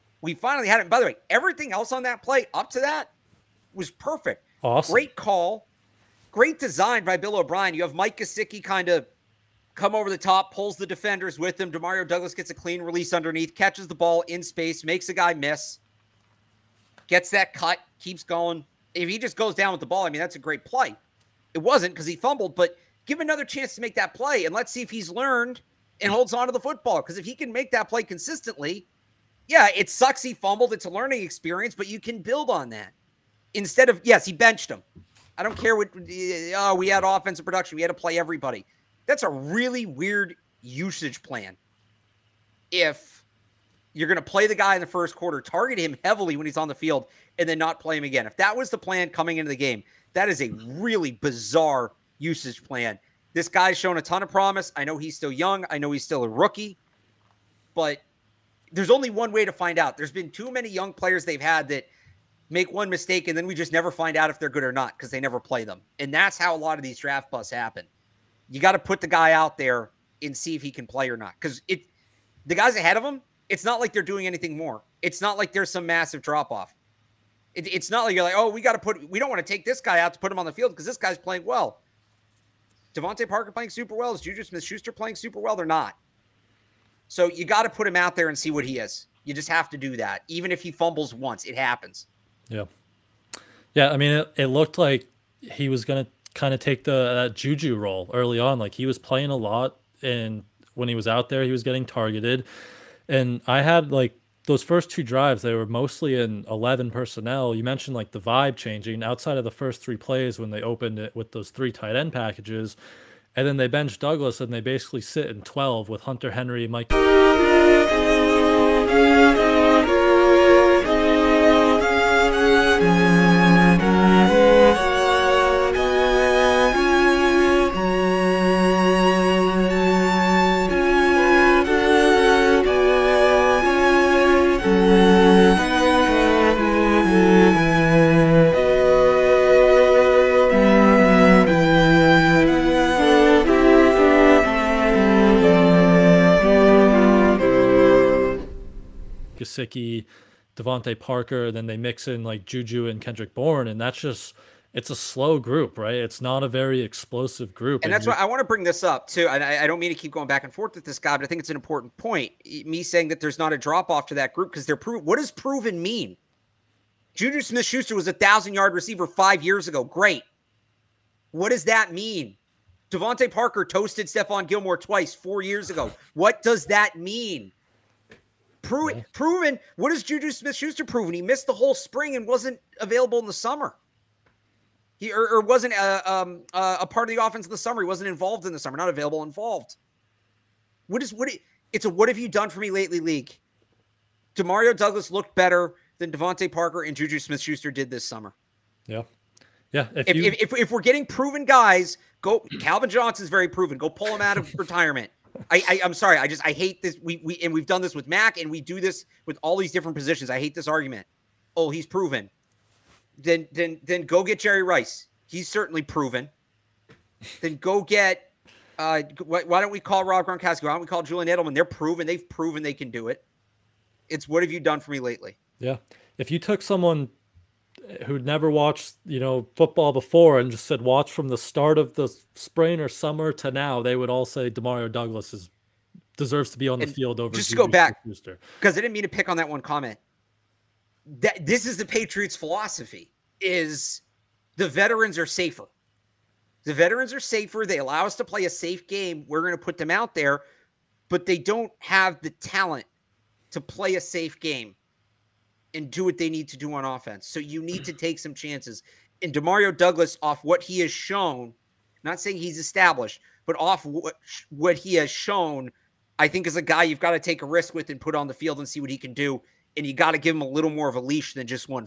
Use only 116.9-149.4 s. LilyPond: <<
  \new Staff \with { instrumentName = "violin" } { \time 4/4 \tempo 4 = 61 dis''2 f''8 dis''8 cis''4 | dis''4 f''8 fis''8 gis''4 fis''4~ | fis''4 gis''2 ais''4~ | ais''4 a''4 gis''4 fis''4 |
gis''2 fis''2 | gis''2 dis''2 | e''4 g''4 fis''4 e''4~ | e''4 d''2 c''4 | }
  \new Staff \with { instrumentName = "violin" } { \time 4/4 ais'4 gis'2 ais'4 | gis'2. ais'8 b'8 | cis''4 dis''4 cis''2~ | cis''2~ cis''8 b'8 a'4 |
d''4 cis''4 a'4 b'4~ | b'8 a'8 b'2.~ | b'2~ b'8 a'8 g'4 | a'2 g'8 f'8 e'4 | }
  \new Staff \with { instrumentName = "viola" } { \time 4/4 g'8 f'8 dis'4 cis'8 dis'8 f'4 | dis'4 cis'2. | fis'2 f'4 fis'4~ | fis'2 f'4 fis'4~ |
fis'4 f'4 cis'4 dis'4 | e'2 fis'2 | b4 e'4. d'8 e'8 d'8 | c'2 b4 g4 | }
  \new Staff \with { instrumentName = "cello" } { \time 4/4 dis'8 d'8 c'4 cis'8 c'8 ais4 | c'4 cis'4 f4 fis8 gis8 | ais4 b4 cis'4 fis4~ | fis2 cis'4 d'8 cis'8 |
b4 cis'4 fis4 b8 a8 | gis8 fis8 e4 b2 | g8 fis8 e4 b4 c'8 b8 | a8 g8 f4 g4 c4 | }
>>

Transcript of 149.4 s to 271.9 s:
Gesicki, DeVante Parker. Then they mix in like Juju and Kendrick Bourne. And that's just, it's a slow group, right? It's not a very explosive group. And, and that's why I want to bring this up too. And I, I, don't mean to keep going back and forth with this guy, but I think it's an important point. Me saying that there's not a drop off to that group because they're proven. What does proven mean? Juju Smith Schuster was a thousand yard receiver five years ago. Great. What does that mean? DeVante Parker toasted Stephon Gilmore twice four years ago. What does that mean? Proven, proven. What has Juju Smith Schuster proven? He missed the whole spring and wasn't available in the summer. He or, or wasn't a, um, a part of the offense in the summer. He wasn't involved in the summer. Not available, involved. What is what? It's a what have you done for me lately league. Demario Douglas looked better than DeVante Parker and Juju Smith Schuster did this summer. Yeah. Yeah. If, if, you... if, if, if, we're getting proven guys, go Calvin Johnson's very proven. Go pull him out of retirement. I, I am sorry. I just I hate this. We we and we've done this with Mac and we do this with all these different positions. I hate this argument. Oh, he's proven. Then then then go get Jerry Rice. He's certainly proven. Then go get uh why, why don't we call Rob Gronkowski? Why don't we call Julian Edelman? They're proven. They've proven they can do it. It's what have you done for me lately? Yeah. If you took someone who'd never watched you know football before and just said watch from the start of the spring or summer to now, they would all say Demario Douglas is deserves to be on the And field over. just to go back- because I didn't mean to pick on that one comment. That this is the Patriots' philosophy: is the veterans are safer. The veterans are safer. They allow us to play a safe game. We're going to put them out there, but they don't have the talent to play a safe game and do what they need to do on offense. So you need mm-hmm. to take some chances. And Demario Douglas, off what he has shown, not saying he's established, but off what what he has shown, I think is a guy you've got to take a risk with and put on the field and see what he can do. And you got to give him a little more of a leash than just one